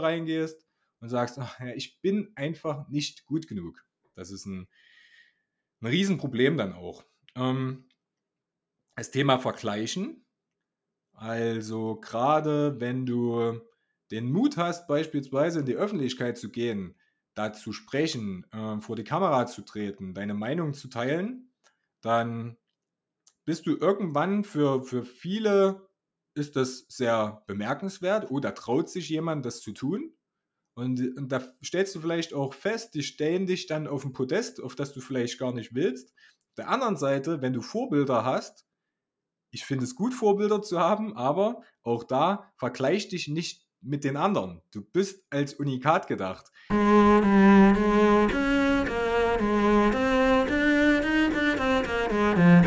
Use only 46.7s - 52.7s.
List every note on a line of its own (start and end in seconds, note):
46.70 47.23 G#3
47.23 47.74 G3
47.74 48.28 G#3
48.31 48.85 C#4
48.87 49.39 A#3
49.39 49.92 G#3
49.92 50.46 C4
50.48 51.02 D4
51.02 51.29 D#4
51.33 51.57 D4
51.57 51.84 C4
51.85 52.10 A#3
52.10 52.36 G#3
52.36 52.63 F3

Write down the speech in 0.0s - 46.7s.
reingehst und sagst, ach, ja, ich bin einfach nicht gut genug. Das ist ein, ein Riesenproblem dann auch. Ähm, das Thema Vergleichen. Also gerade wenn du den Mut hast, beispielsweise in die Öffentlichkeit zu gehen, da zu sprechen, äh, vor die Kamera zu treten, deine Meinung zu teilen, dann bist du irgendwann für, für viele ist das sehr bemerkenswert. Oh, da traut sich jemand, das zu tun. Und, und, da stellst du vielleicht auch fest, die stellen dich dann auf ein Podest, auf das du vielleicht gar nicht willst. Auf der anderen Seite, wenn du Vorbilder hast, ich finde es gut, Vorbilder zu haben, aber auch da vergleich dich nicht mit den anderen. Du bist als Unikat gedacht.